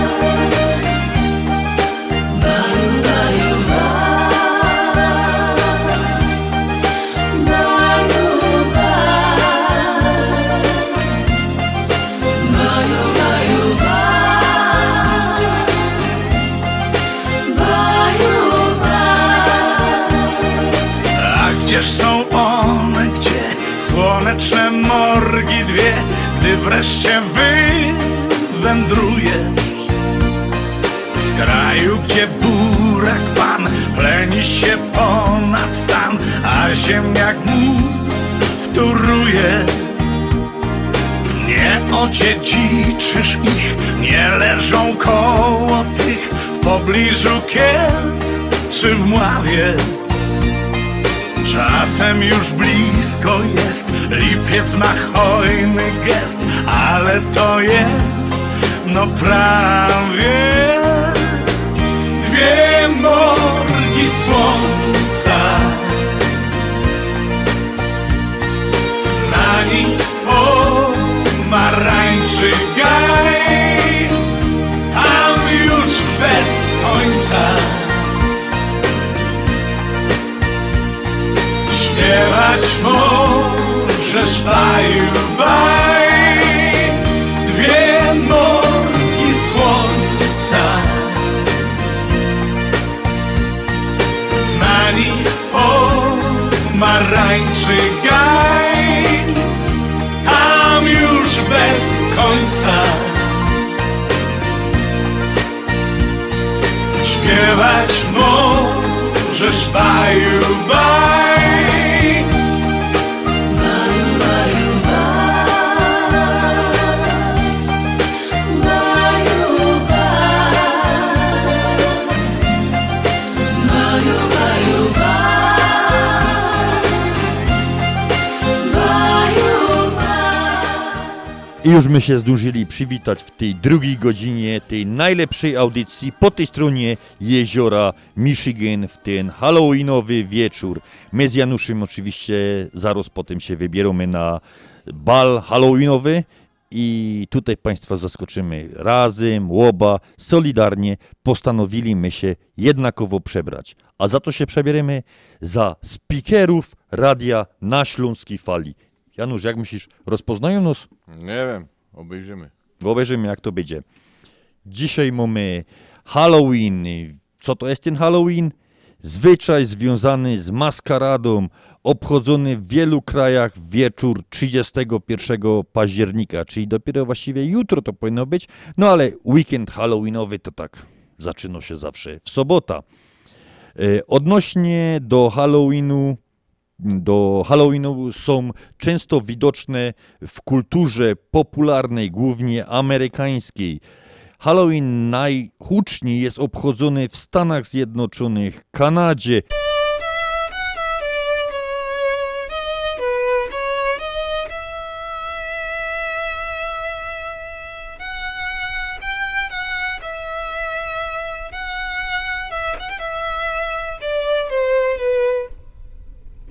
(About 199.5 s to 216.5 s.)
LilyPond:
\new Staff \with { instrumentName = "violin" } { \time 4/4 \tempo 4 = 120 d''4 e''4 fis''8 e''8 d''4 | cis''2 dis''4 b'4 | cis''4 dis''4 e''2~ | e''1~ |
e''4 fis''2 g''4 | fis''4 e''2. | fis''2 e''8 fis''16 g''16 e''4~ | e''4 d''4 c''4 b'4 | }